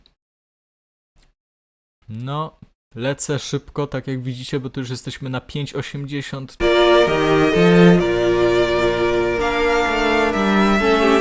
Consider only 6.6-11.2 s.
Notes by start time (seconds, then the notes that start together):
6.60 A#3 F4 A#4 D5
7.06 D#3 G4 D#5
7.51 F3 F4 A4
7.99 A#2 A#4 D5
9.39 A#3 D4 F5
9.87 A3
10.32 G3 E5
10.79 A3 C#4 A4
11.01 G4